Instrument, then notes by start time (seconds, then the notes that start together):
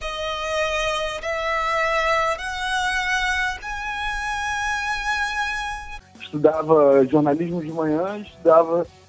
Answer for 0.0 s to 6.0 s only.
violin
0.01 D#5
1.21 E5
2.38 F#5
3.62 G#5